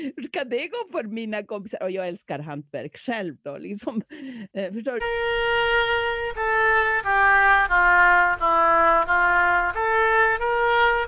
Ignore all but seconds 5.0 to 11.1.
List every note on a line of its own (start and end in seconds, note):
5.00 6.33 A#4
6.35 7.03 A4
7.04 7.68 G4
7.68 8.36 F4
8.40 9.05 E4
9.05 9.73 F4
9.74 10.39 A4
10.39 11.07 A#4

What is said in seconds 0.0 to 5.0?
Hur ska det gå för mina kompisar? Och jag älskar hantverk själv då. Liksom. Eh, förstår